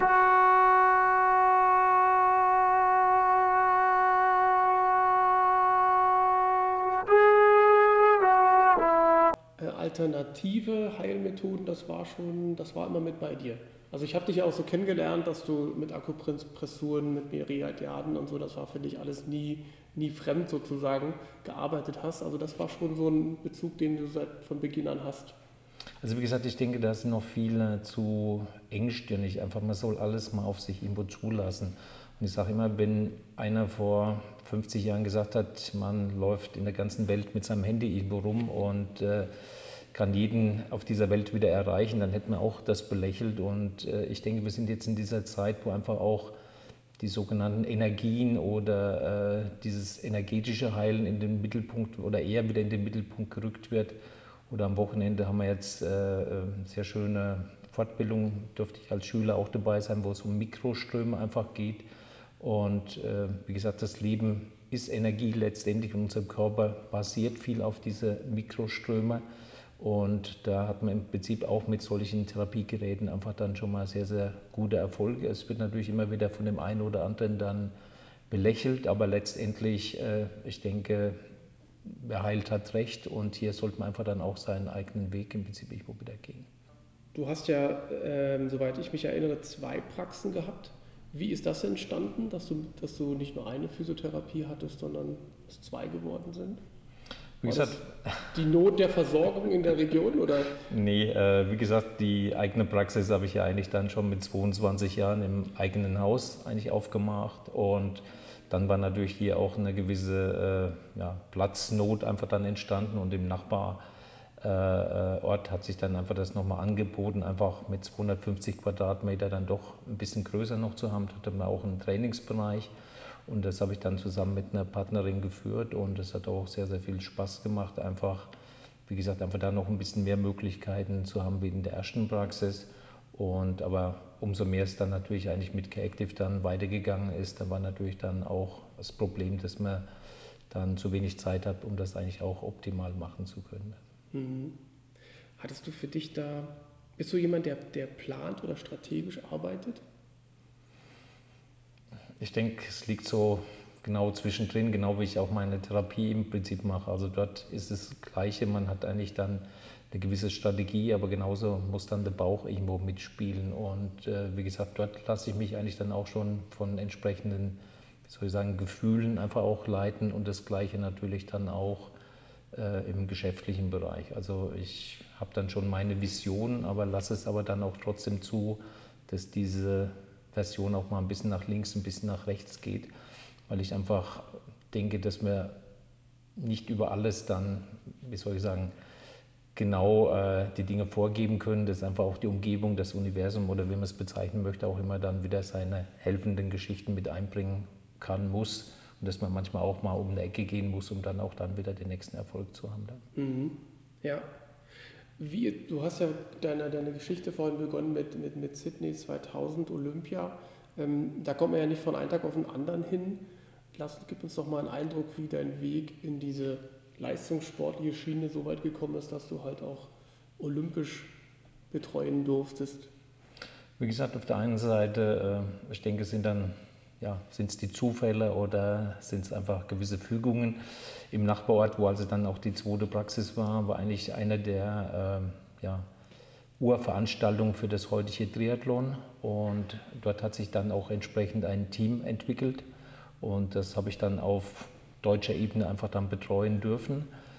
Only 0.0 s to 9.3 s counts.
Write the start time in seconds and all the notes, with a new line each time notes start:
0.00 F#4
7.08 G#4
8.20 F#4
8.78 E4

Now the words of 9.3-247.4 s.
alternative Heilmethoden, das war schon, das war immer mit bei dir. Also ich habe dich ja auch so kennengelernt, dass du mit Akupressuren, mit Myriadiaden und so, das war für dich alles nie, nie fremd sozusagen, gearbeitet hast. Also das war schon so ein Bezug, den du seit von Beginn an hast. Also wie gesagt, ich denke, da sind noch viele zu engstirnig. Einfach, man soll alles mal auf sich irgendwo zulassen. Und ich sage immer, wenn einer vor 50 Jahren gesagt hat, man läuft in der ganzen Welt mit seinem Handy irgendwo rum und äh, kann jeden auf dieser Welt wieder erreichen, dann hätten wir auch das belächelt. Und äh, ich denke, wir sind jetzt in dieser Zeit, wo einfach auch die sogenannten Energien oder äh, dieses energetische Heilen in den Mittelpunkt oder eher wieder in den Mittelpunkt gerückt wird. Oder am Wochenende haben wir jetzt äh, äh sehr schöne Fortbildung, dürfte ich als Schüler auch dabei sein, wo es um Mikroströme einfach geht. Und äh, wie gesagt, das Leben ist Energie letztendlich unser Körper basiert viel auf diese Mikroströme. Und da hat man im Prinzip auch mit solchen Therapiegeräten einfach dann schon mal sehr, sehr gute Erfolge. Es wird natürlich immer wieder von dem einen oder anderen dann belächelt, aber letztendlich, äh, ich denke, wer heilt, hat recht und hier sollte man einfach dann auch seinen eigenen Weg im Prinzip irgendwo wieder gehen. Du hast ja, äh, soweit ich mich erinnere, zwei Praxen gehabt. Wie ist das entstanden, dass du, dass du nicht nur eine Physiotherapie hattest, sondern es zwei geworden sind? Wie gesagt, die Not der Versorgung in der Region oder? Nee, äh, wie gesagt, die eigene Praxis habe ich ja eigentlich dann schon mit 22 Jahren im eigenen Haus eigentlich aufgemacht und dann war natürlich hier auch eine gewisse äh, ja, Platznot einfach dann entstanden und im Nachbarort äh, hat sich dann einfach das nochmal angeboten, einfach mit 250 Quadratmeter dann doch ein bisschen größer noch zu haben. Da hatte man auch einen Trainingsbereich und das habe ich dann zusammen mit einer Partnerin geführt und es hat auch sehr, sehr viel Spaß gemacht, einfach, wie gesagt, einfach da noch ein bisschen mehr Möglichkeiten zu haben wie in der ersten Praxis. Und aber umso mehr es dann natürlich eigentlich mit K-Active dann weitergegangen ist, da war natürlich dann auch das Problem, dass man dann zu wenig Zeit hat, um das eigentlich auch optimal machen zu können. Mhm. Hattest du für dich da, bist du jemand, der, der plant oder strategisch arbeitet? Ich denke, es liegt so genau zwischendrin, genau wie ich auch meine Therapie im Prinzip mache. Also dort ist das Gleiche, man hat eigentlich dann eine gewisse Strategie, aber genauso muss dann der Bauch irgendwo mitspielen. Und äh, wie gesagt, dort lasse ich mich eigentlich dann auch schon von entsprechenden, wie soll ich sagen, Gefühlen einfach auch leiten und das Gleiche natürlich dann auch äh, im geschäftlichen Bereich. Also ich habe dann schon meine Vision, aber lasse es aber dann auch trotzdem zu, dass diese Version auch mal ein bisschen nach links, ein bisschen nach rechts geht, weil ich einfach denke, dass wir nicht über alles dann, wie soll ich sagen, genau äh, die Dinge vorgeben können, dass einfach auch die Umgebung, das Universum oder wie man es bezeichnen möchte, auch immer dann wieder seine helfenden Geschichten mit einbringen kann, muss und dass man manchmal auch mal um eine Ecke gehen muss, um dann auch dann wieder den nächsten Erfolg zu haben. Mhm. Ja, wie, du hast ja deine, deine Geschichte vorhin begonnen mit, mit, mit Sydney 2000, Olympia. Ähm, da kommt man ja nicht von einem Tag auf den anderen hin. Lass, gib uns doch mal einen Eindruck, wie dein Weg in diese leistungssportliche Schiene so weit gekommen ist, dass du halt auch olympisch betreuen durftest. Wie gesagt, auf der einen Seite, äh, ich denke, es sind dann ja, sind es die Zufälle oder sind es einfach gewisse Fügungen? Im Nachbarort, wo also dann auch die zweite Praxis war, war eigentlich eine der äh, ja, Urveranstaltungen für das heutige Triathlon und dort hat sich dann auch entsprechend ein Team entwickelt und das habe ich dann auf deutscher Ebene einfach dann betreuen dürfen,